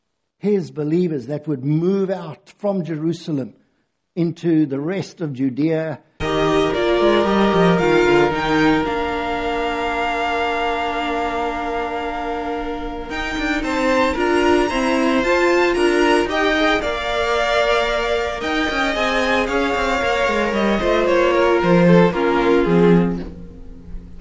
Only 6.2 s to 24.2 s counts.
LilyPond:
<<
  \new Staff \with { instrumentName = "violin" } { \time 4/4 \tempo 4 = 113 dis''4 d''4 dis''4 f''4 | g''4 f''2.~ | f''1~ | f''4 g''4 a''4 ais''4~ |
ais''4 a''4 ais''4 g''4 | f''2. g''4 | gis''4 f''2 dis''4 | cis''4 c''4 ais'4 gis'4 | }
  \new Staff \with { instrumentName = "violin" } { \time 4/4 ais'1~ | ais'1~ | ais'1~ | ais'2 c''4 ais'4 |
c''2 ais'4 dis''4 | d''2. dis''4~ | dis''4 cis''2~ cis''8 c''8~ | c''8 ais'4 a'8 f'2 | }
  \new Staff \with { instrumentName = "viola" } { \time 4/4 g'4 f'4 g'4 f'4 | dis'4 d'2.~ | d'1~ | d'4 dis'2 f'4 |
c'4 f'2 g'8 gis'8 | ais'1 | gis'2 ais'4. f'8~ | f'2 cis'4 c'4 | }
  \new Staff \with { instrumentName = "cello" } { \time 4/4 dis4 ais8 gis8 g8 f8 dis8 d8 | dis4 ais2.~ | ais1~ | ais4 dis'8 d'8 c'4 d'4 |
e'4 f'4 d'4 dis'4 | ais2. dis'8 cis'8 | c'4 cis'8 c'8 ais8 gis8 g8 a8 | ais4 f4 ais4 f4 | }
>>